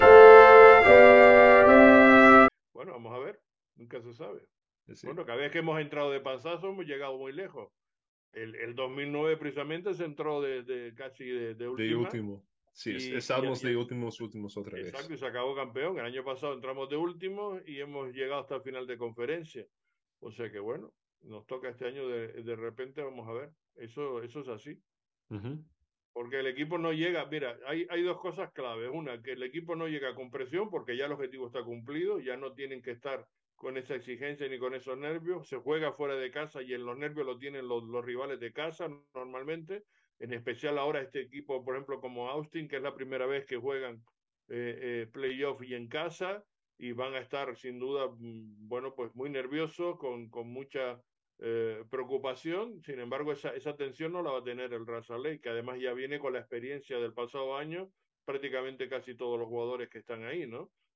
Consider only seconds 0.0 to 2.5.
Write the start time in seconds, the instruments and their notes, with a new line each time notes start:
0.00 tuba A3, trombone A4, horn C5, trumpet F5
0.83 tuba B3, trombone G4, horn D5
1.65 tuba C4, trumpet E5
2.07 horn E5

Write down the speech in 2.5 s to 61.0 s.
Bueno, vamos a ver. Nunca se sabe. Sí. Bueno, cada vez que hemos entrado de pasazo hemos llegado muy lejos. El, el 2009 precisamente se entró de, de casi de, de De último. Sí, Y- y estábamos ya- de últimos, últimos otra vez. Exacto, y se acabó campeón. El año pasado entramos de último y hemos llegado hasta el final de conferencia. O sea que bueno, nos toca este año de, de repente, vamos a ver. Eso, eso es así. Ujú. Porque el equipo no llega, mira, hay, hay dos cosas claves. Una, que el equipo no llega con presión porque ya el objetivo está cumplido, ya no tienen que estar con esa exigencia ni con esos nervios. Se juega fuera de casa y en los nervios lo tienen los, rivales de casa normalmente. En especial ahora este equipo, por ejemplo, como Austin, que es la primera vez que juegan eh, eh, playoff y en casa. y van a estar sin duda, mm, bueno, pues muy nerviosos, con, con mucha eh, preocupación. Sin embargo, esa, esa tensión no la va a tener el Raza Lake, que además ya viene con la experiencia del pasado año, prácticamente casi todos los jugadores que están ahí, ¿no?